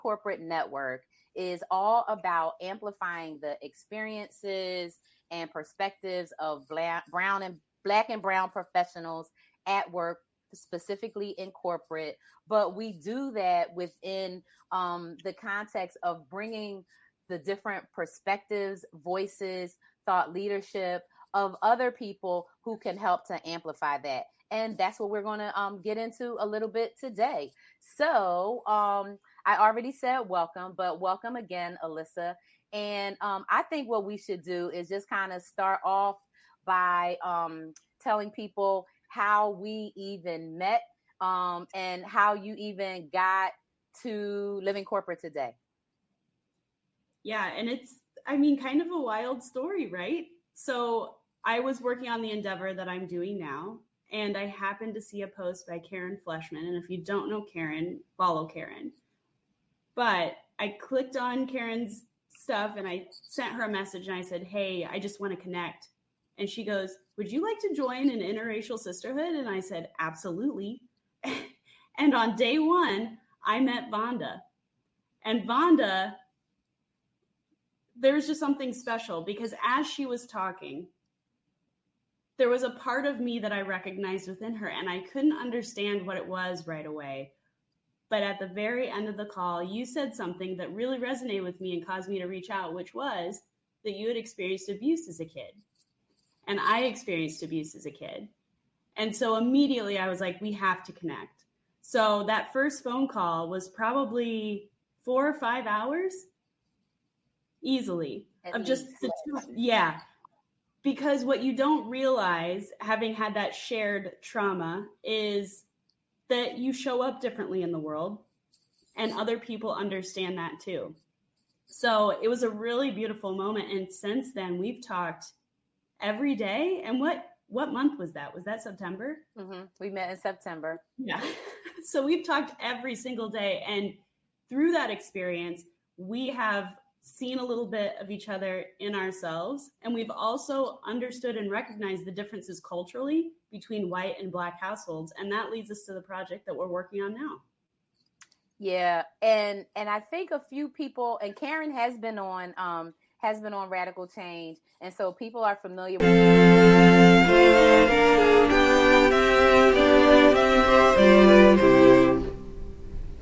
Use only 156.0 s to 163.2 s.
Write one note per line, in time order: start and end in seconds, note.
156.00 157.24 F3
156.00 157.25 C4
156.00 157.24 A4
156.00 158.49 F5
157.26 157.88 A3
157.26 157.55 F4
157.26 157.88 C5
157.55 157.85 D#4
157.88 158.49 A#3
157.88 159.11 D4
157.88 158.17 A#4
158.17 158.48 G#4
158.49 159.11 B3
158.49 160.65 G4
158.49 159.10 G5
159.10 159.73 C4
159.10 159.72 C4
159.10 159.72 E5
159.72 160.32 B3
159.72 160.34 D4
159.72 160.34 D5
160.32 160.94 C4
160.32 160.64 C4
160.32 160.96 E5
160.65 160.95 G4
160.65 161.26 C5
160.96 161.58 G3
160.96 161.60 F4
160.96 161.55 D5
161.26 161.57 B4
161.55 162.22 C3
161.55 162.22 E4
161.55 162.21 G4
161.55 162.17 C5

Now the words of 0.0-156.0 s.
Corporate Network, is all about amplifying the experiences and perspectives of black, brown and black and brown professionals at work specifically in corporate but we do that within um, the context of bringing the different perspectives voices thought leadership of other people who can help to amplify that and that's what we're going to um, get into a little bit today. So um, I already said welcome, but welcome again, Elisa. And um, I think what we should do is just kind of start off by um, telling people how we even met um, and how you even got to living corporate today. Yeah, and it's, I mean, kind of a wild story, right? So I was working on the endeavor that I'm doing now and I happened to see a post by Karen Fleshman. And if you don't know Karen, follow Karen. But I clicked on Karen's stuff and I sent her a message and I said, Hey, I just want to connect. And she goes, Would you like to join an interracial sisterhood? And I said, Absolutely. And on day one, I met Vonda. And Vonda, there was just something special because as she was talking, there was a part of me that I recognized within her, and I couldn't understand what it was right away. But at the very end of the call, you said something that really resonated with me and caused me to reach out, which was that you had experienced abuse as a kid. And I experienced abuse as a kid. And so immediately I was like, we have to connect. So that first phone call was probably four or five hours easily At of just the two, yeah because what you don't realize having had that shared trauma is that you show up differently in the world and other people understand that too so it was a really beautiful moment and since then we've talked every day and what what month was that was that september mm-hmm. we met in september yeah so we've talked every single day and through that experience we have seen a little bit of each other in ourselves. And we've also understood and recognized the differences culturally between white and black households. And that leads us to the project that we're working on now. Yeah. And and I think a few people and Karen has been on um has been on radical change. And so people are familiar